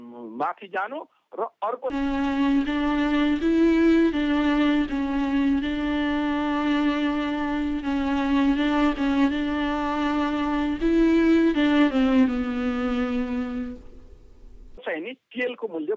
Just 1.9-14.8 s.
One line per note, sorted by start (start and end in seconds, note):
1.90 2.64 C#4
2.65 3.39 D4
3.41 4.12 E4
4.12 4.86 D4
4.89 5.61 C#4
5.61 7.83 D4
7.83 8.56 C#4
8.56 8.93 D4
8.96 9.30 C#4
9.30 10.78 D4
10.81 11.54 E4
11.54 11.90 D4
11.90 12.27 C4
12.27 13.75 B3